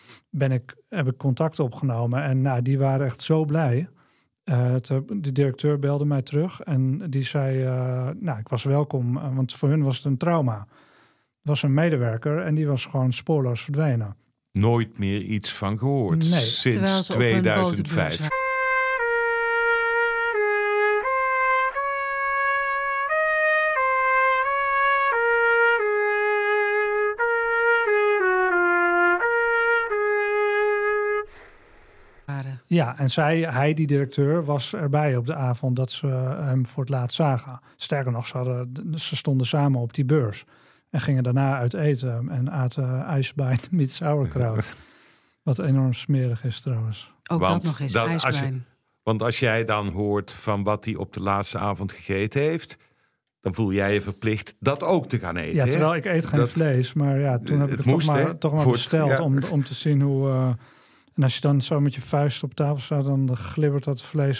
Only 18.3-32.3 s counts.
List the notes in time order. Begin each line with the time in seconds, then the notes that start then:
18.30 C5
18.98 A#4
20.34 G#4
21.02 C5
21.74 C#5
23.08 D#5
23.75 C5
24.44 C#5
25.12 A#4
25.79 G#4
27.18 A#4
27.86 G#4
28.20 F#4
28.51 F4
29.21 A#4
29.90 G#4